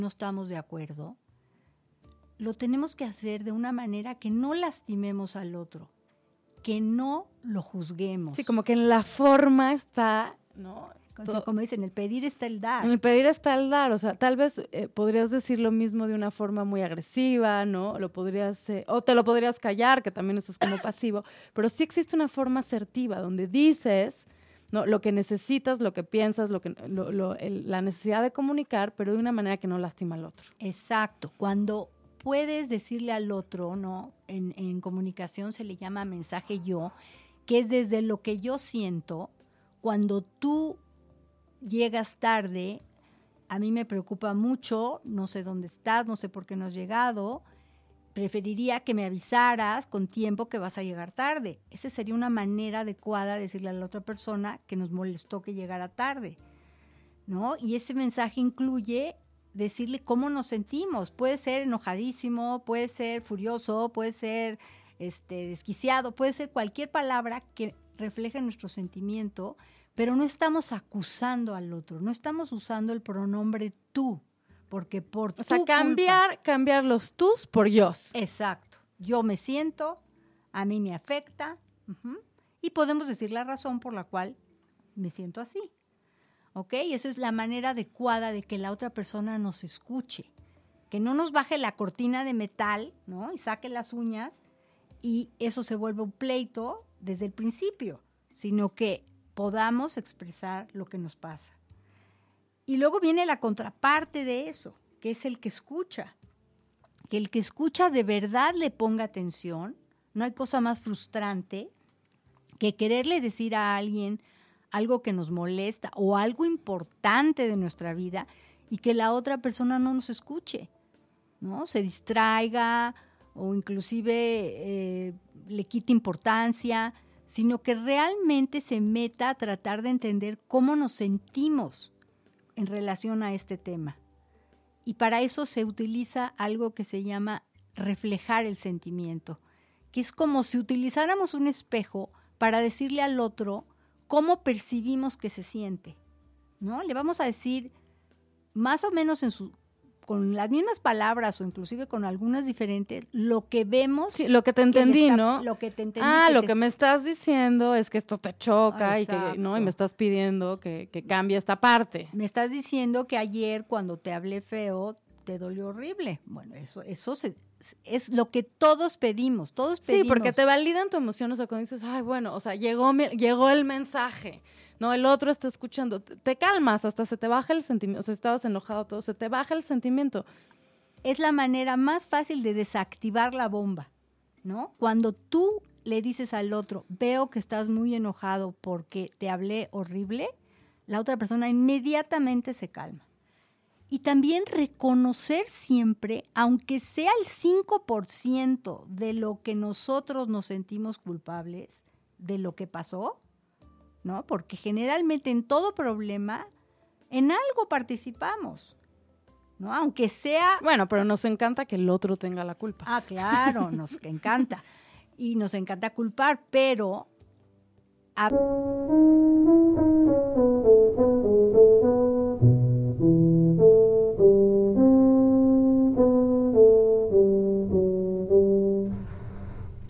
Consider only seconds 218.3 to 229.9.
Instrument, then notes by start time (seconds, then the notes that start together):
tuba
218.30 C#4
218.88 D#4
219.45 E4
219.76 D#4
220.06 C#4
220.35 B3
220.63 A3
220.97 B3
221.23 G#3
221.53 A3
221.81 B3
222.41 B2
222.99 E3
223.58 A3
224.17 G3
224.75 C4
225.96 B3
226.53 A3
227.10 G3
227.71 F#3
228.28 G3